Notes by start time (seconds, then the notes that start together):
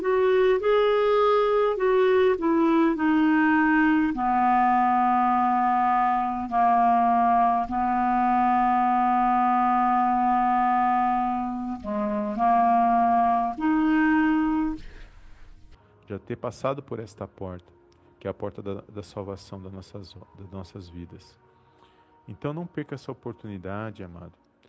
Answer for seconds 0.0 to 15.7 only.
0.00 F#4
0.59 G#4
1.76 F#4
2.38 E4
2.95 D#4
4.13 B3
6.49 A#3
7.67 B3
11.80 G#3
12.36 A#3
13.57 D#4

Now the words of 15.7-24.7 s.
já ter passado por esta porta, que é a porta da, da salvação das nossas, das nossas vidas. Então não perca essa oportunidade, amado.